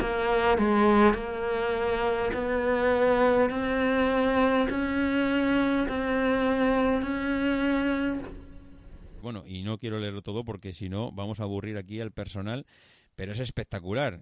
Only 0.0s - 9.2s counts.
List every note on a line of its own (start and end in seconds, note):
0.00 0.58 A#3
0.58 1.13 G#3
1.13 2.31 A#3
2.33 3.49 B3
3.49 4.67 C4
4.69 5.87 C#4
5.88 7.02 C4
7.02 8.19 C#4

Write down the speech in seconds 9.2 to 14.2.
Bueno, y no quiero leerlo todo porque si no vamos a aburrir aquí al personal pero es espectacular.